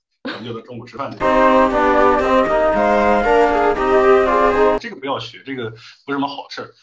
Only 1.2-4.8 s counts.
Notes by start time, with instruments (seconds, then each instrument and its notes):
1.20 cello C4, trombone D#4, viola G4, flute C5
1.71 cello B3, trombone D4, flute D5
2.19 cello C4, trombone C4, flute D#5
2.46 cello A#3, trombone D#4
2.74 cello G#3, viola C5, flute F5
3.24 cello A#3, trombone D4, viola A#4
3.51 viola G#4
3.76 cello C4, trombone D#4, viola G4, flute D#5
4.04 trombone G4
4.26 trombone F4, viola G#4, flute D5
4.51 trombone D#4, flute C5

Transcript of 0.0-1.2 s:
咱们就到中午吃饭去。